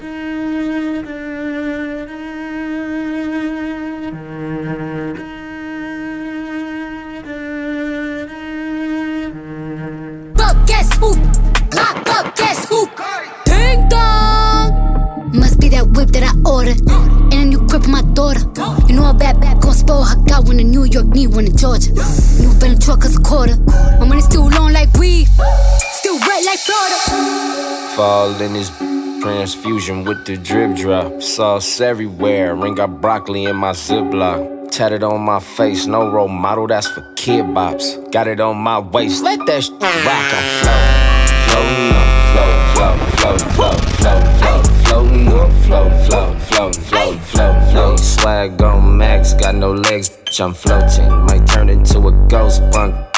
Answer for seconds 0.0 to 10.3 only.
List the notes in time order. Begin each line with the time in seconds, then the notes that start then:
0.00 D#4
1.04 D4
2.07 D#4
4.11 D#3
5.17 D#4
7.24 D4
8.28 D#4
9.32 D#3